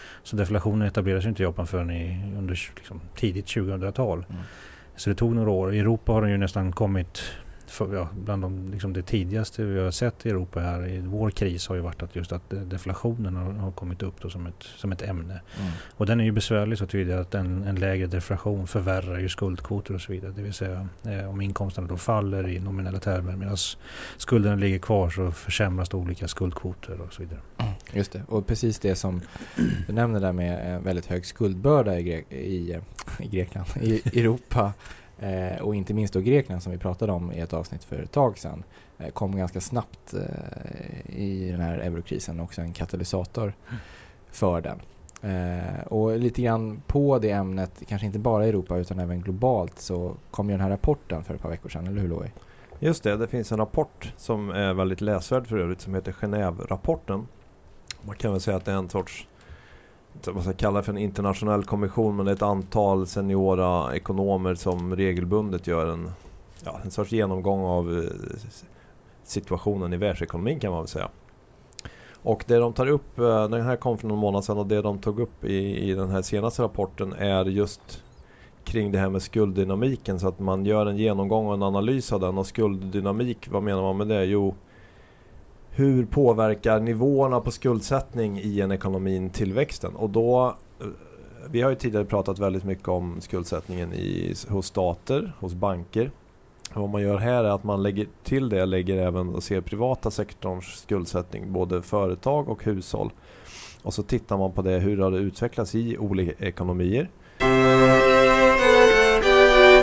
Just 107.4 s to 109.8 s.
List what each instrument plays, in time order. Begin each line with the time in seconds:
107.40 cello C3, viola G4, violin C5 E5
107.99 cello C4
108.58 cello B3, viola A4, violin F#5
108.92 cello A3
109.22 cello B3, viola G4, violin D5 G5
109.51 viola F#4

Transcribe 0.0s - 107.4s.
Så deflationen etablerades ju inte i Japan förrän i, under liksom, tidigt 2000-tal. Mm. Så det tog några år. I Europa har den ju nästan kommit för, ja, bland de, liksom det tidigaste vi har sett i Europa här i vår kris har ju varit att just att eh, deflationen har, har kommit upp som, ett, som ett ämne. Mm. Och den är ju besvärlig så tillvida att en, en lägre deflation förvärrar ju skuldkvoter och så vidare. Det vill säga eh, om inkomsterna då faller i nominella termer medan skulderna ligger kvar så försämras då olika skuldkvoter och så vidare. Just det, och precis det som du nämner där med en väldigt hög skuldbörda i, Gre- i, eh, i Grekland, i Europa eh, och inte minst då Grekland som vi pratade om i ett avsnitt för ett tag sedan eh, kom ganska snabbt eh, i den här eurokrisen också en katalysator för den. Eh, och lite grann på det ämnet, kanske inte bara i Europa utan även globalt så kom ju den här rapporten för ett par veckor sedan, eller hur Louis? Just det, det finns en rapport som är väldigt läsvärd för övrigt som heter Genève-rapporten. Man kan väl säga att det är en sorts, vad ska jag kalla det för en internationell kommission men det är ett antal seniora ekonomer som regelbundet gör en, ja, en sorts genomgång av eh, situationen i världsekonomin kan man väl säga. Och det de tar upp, eh, den här kom för någon månad sedan och det de tog upp i, i den här senaste rapporten är just kring det här med skulddynamiken så att man gör en genomgång och en analys av den och skulddynamik, vad menar man med det? Jo, hur påverkar nivåerna på skuldsättning i en ekonomin tillväxten? Och då, eh, vi har ju tidigare pratat väldigt mycket om skuldsättningen i, hos stater, hos banker. Och vad man gör här är att man lägger till det, lägger även och ser privata sektorns skuldsättning, både företag och hushåll. Och så tittar man på det, hur har det utvecklats i olika ekonomier,